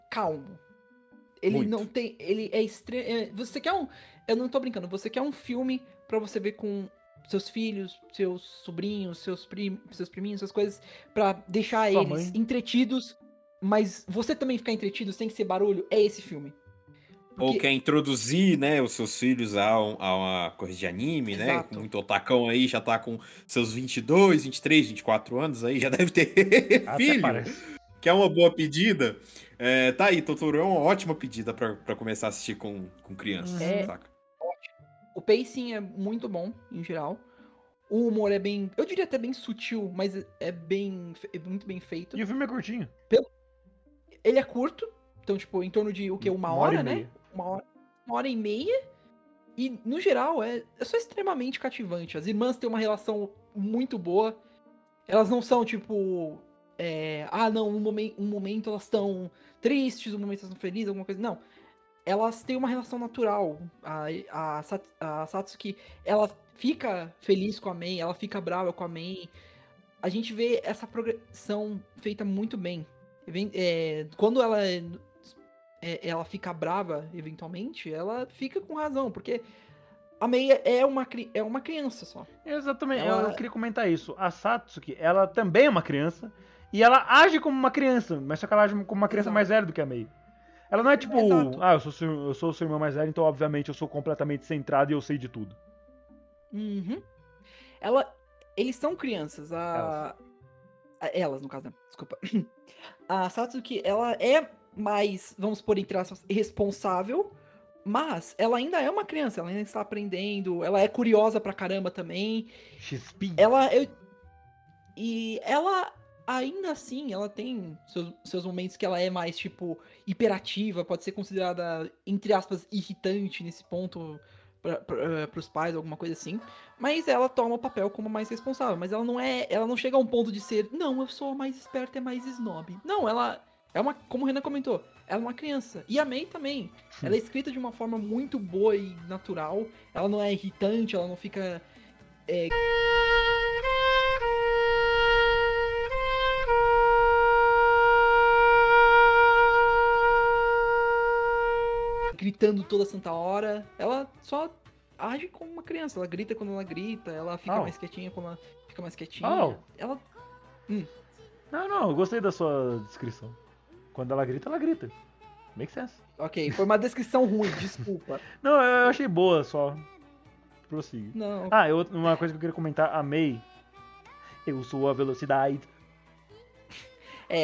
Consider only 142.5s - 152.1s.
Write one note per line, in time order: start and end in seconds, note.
142.50 143.62 A#4
143.62 144.19 C5
144.20 145.90 A#4
145.90 146.46 C5
146.46 152.12 A#4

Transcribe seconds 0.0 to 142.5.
calmo. Ele Muito. não tem. Ele é extremo. Você quer um. Eu não tô brincando. Você quer um filme pra você ver com seus filhos, seus sobrinhos, seus, prim, seus priminhos, essas coisas, pra deixar Sua eles mãe. entretidos, mas você também ficar entretido sem ser barulho. É esse filme. Ou Porque- quer introduzir, né, os seus filhos a, um- a uma coisa de anime, né? Exato. Com muito otacão aí, já tá com seus 22, 23, 24 anos aí, já deve ter filho. Que é uma boa pedida. É, tá aí, Totoro é uma ótima pedida pra, pra começar a assistir com, com crianças, É. saca? O pacing é muito bom, em geral. O humor é bem. Eu diria até bem sutil, mas é bem. é muito bem feito. E o filme é curtinho. Ele é curto, então, tipo, em torno de o que? Uma, Uma hora hora, né? Uma hora, uma hora e meia. E, no geral, é, é só extremamente cativante. As irmãs têm uma relação muito boa. Elas não são, tipo. É, ah, não, um, momen um momento elas estão tristes, um momento elas estão felizes, alguma coisa. Não. Elas têm uma relação natural. A, a, a Satsuki, ela fica feliz com a Mei, ela fica brava com a Mei. A gente vê essa progressão feita muito bem. É, quando ela, é, ela fica brava, eventualmente, ela fica com razão, porque a Mei é uma, cri- é uma criança só. Exatamente, Ela- eu queria comentar isso. A Satsuki, ela também é uma criança. E ela age como uma criança, mas só que ela age como uma criança Exato. mais velha do que a Mei. Ela não é tipo, Exato. ah, eu sou, seu, eu sou o seu irmão mais velho, então obviamente eu sou completamente centrado e eu sei de tudo. Uhum. Ela, eles são crianças. A, a- elas, no caso, né? desculpa. A Satsuki, ela é mais, vamos pôr entre aspas, responsável, mas ela ainda é uma criança, ela ainda está aprendendo, ela é curiosa pra caramba também. XP. Ela eu, e ela ainda assim, ela tem seus, seus momentos que ela é mais tipo hiperativa, pode ser considerada entre aspas irritante nesse ponto para os pais, alguma coisa assim. Mas ela toma o papel como mais responsável, mas ela não é, ela não chega a um ponto de ser, não, eu sou a mais esperta e a mais snob. Não, ela é uma, como o Renan comentou, ela é uma criança. E a May também. Ela é escrita de uma forma muito boa e natural. Ela não é irritante, ela não fica é,